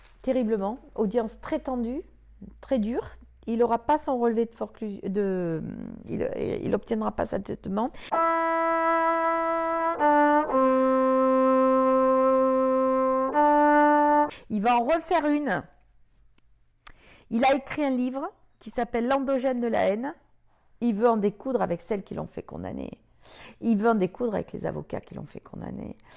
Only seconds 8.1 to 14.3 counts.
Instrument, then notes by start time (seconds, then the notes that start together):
trombone
8.13 E4
9.99 D4
10.50 C4
13.33 D4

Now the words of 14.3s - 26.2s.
Il va en refaire une il a écrit un livre qui s'appelle L'endogène de la haine. Il veut en découdre avec celles qui l'ont fait condamner. Il veut en découdre avec les avocats qui l'ont fait condamner.